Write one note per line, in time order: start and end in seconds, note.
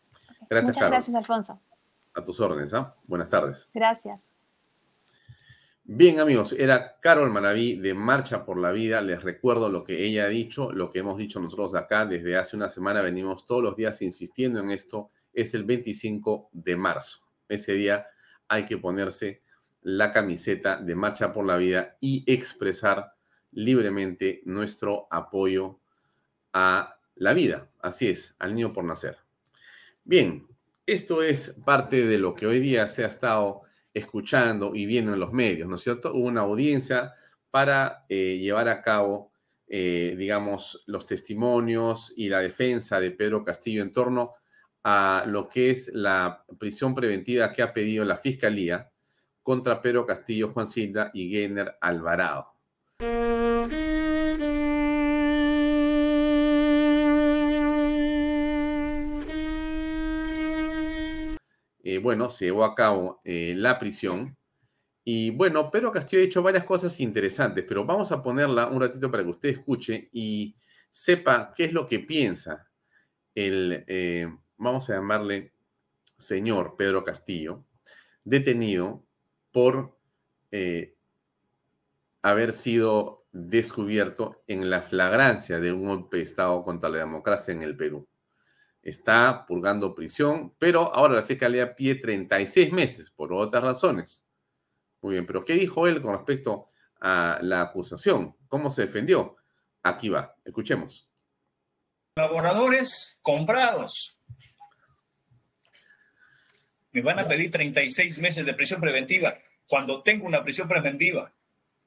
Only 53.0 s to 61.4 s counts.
53.00 53.70 A#3
53.71 54.38 D#4
54.38 59.26 D4
59.27 61.37 D#4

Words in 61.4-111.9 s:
Eh, bueno, se llevó a cabo la prisión. Y bueno, Pedro Castillo ha hecho varias cosas interesantes, pero vamos a ponerla un ratito para que usted escuche y sepa qué es lo que piensa el, eh, vamos a llamarle señor Pedro Castillo, detenido por eh, haber sido descubierto en la flagrancia de un golpe de Estado contra la democracia en el Perú. Está purgando prisión, pero ahora la fiscalía pide 36 meses por otras razones. Muy bien, pero ¿qué dijo él con respecto a la acusación? ¿Cómo se defendió? Aquí va, escuchemos. Colaboradores comprados. Me van a pedir 36 meses de prisión preventiva cuando tengo una prisión preventiva